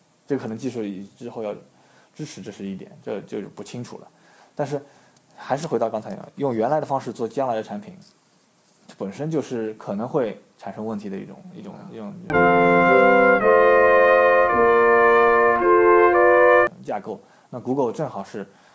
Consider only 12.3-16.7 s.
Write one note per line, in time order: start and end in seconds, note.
12.30 12.86 F3
12.30 13.40 C4
12.30 12.85 A4
12.30 13.40 F5
12.86 13.40 G3
12.86 13.41 B4
13.40 14.49 A3
13.40 16.67 F4
13.40 14.50 C5
13.40 14.48 D#5
14.48 15.59 A#3
14.48 15.59 A#4
14.48 15.57 D5
15.59 16.67 F4
15.59 16.12 A4
15.59 16.14 C5
16.12 16.66 B4
16.12 16.67 D5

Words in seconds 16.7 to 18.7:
架构。那 Google 正好是